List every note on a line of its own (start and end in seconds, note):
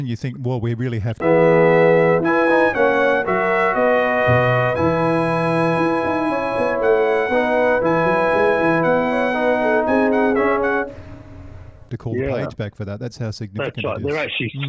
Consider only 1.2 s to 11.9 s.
1.20 2.19 E3
1.20 2.23 B3
1.20 2.23 G#4
1.20 2.22 E5
2.19 2.70 E4
2.19 2.48 E4
2.19 2.72 B4
2.19 2.74 G#5
2.49 2.73 D#4
2.72 3.26 A#3
2.72 3.24 C#4
2.72 3.23 C#5
2.72 3.24 F#5
3.24 3.74 F#3
3.24 4.76 F#4
3.24 3.75 A#4
3.24 3.74 E5
3.74 4.25 B3
3.74 6.29 B4
3.74 4.75 D#5
4.26 4.77 B2
4.75 5.76 E3
4.75 7.30 E4
4.75 6.78 G#5
5.76 6.02 E4
6.04 6.29 D#4
6.29 6.54 C#4
6.29 7.30 C#5
6.57 6.80 B3
6.80 7.29 A3
6.80 7.83 F#5
7.29 7.80 B3
7.29 7.81 D#4
7.29 9.08 B4
7.81 8.04 E3
7.81 9.33 E4
7.81 8.83 G#5
8.04 8.30 F#3
8.33 8.59 G#3
8.60 8.84 E3
8.83 9.86 B3
8.83 9.84 F#5
9.09 9.34 C#5
9.33 10.35 D#4
9.33 9.61 B4
9.61 9.87 A4
9.86 10.37 C4
9.86 10.89 G#4
9.86 10.11 G#5
10.11 10.35 F#5
10.35 10.86 C#4
10.35 10.89 C#4
10.35 10.60 E5
10.62 10.87 F#5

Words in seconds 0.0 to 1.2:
and you think, well, we really have